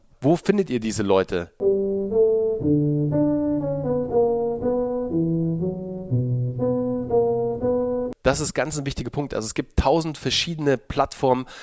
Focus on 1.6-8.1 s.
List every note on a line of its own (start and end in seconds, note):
1.60 2.10 G3
2.10 2.60 A3
2.60 3.10 D3
3.11 3.60 D4
3.60 3.83 C#4
3.83 4.08 B3
4.10 4.60 A#3
4.61 5.10 B3
5.10 5.60 E3
5.60 6.10 F#3
6.10 6.58 B2
6.58 7.08 B3
7.09 7.59 A#3
7.60 8.10 B3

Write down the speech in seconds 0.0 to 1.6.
Wo findet ihr diese Leute?